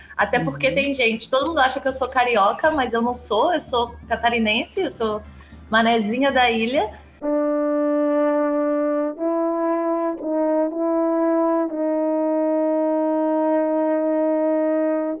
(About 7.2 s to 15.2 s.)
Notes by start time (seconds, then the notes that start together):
7.21 D4
9.16 E4
10.21 D#4
10.70 E4
11.69 D#4